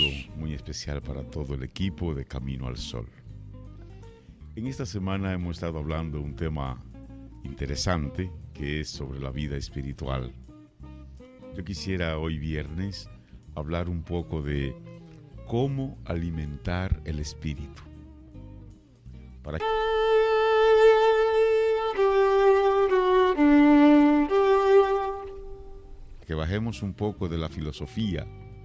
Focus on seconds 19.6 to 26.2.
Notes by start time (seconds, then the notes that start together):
19.60 A4
21.96 G4
22.89 F#4
23.35 D4
24.29 G4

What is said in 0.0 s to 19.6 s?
saludo muy especial para todo el equipo de Camino al Sol. En esta semana hemos estado hablando de un tema interesante que es sobre la vida espiritual. Yo quisiera hoy viernes hablar un poco de cómo alimentar el espíritu. Para